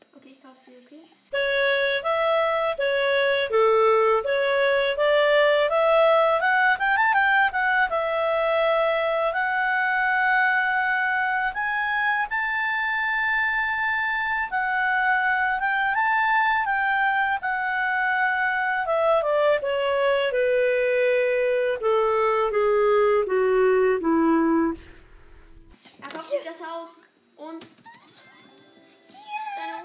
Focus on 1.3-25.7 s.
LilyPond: \new Staff \with { instrumentName = "clarinet" } { \time 4/4 \tempo 4 = 82 cis''4 e''4 cis''4 a'4 | cis''4 d''4 e''4 fis''8 g''16 a''16 | g''8 fis''8 e''2 fis''4~ | fis''2 gis''4 a''4~ |
a''2 fis''4. g''8 | a''4 g''4 fis''2 | e''8 d''8 cis''4 b'2 | a'4 gis'4 fis'4 e'4 | }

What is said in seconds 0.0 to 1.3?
Okay, ich kauf's dir, okay?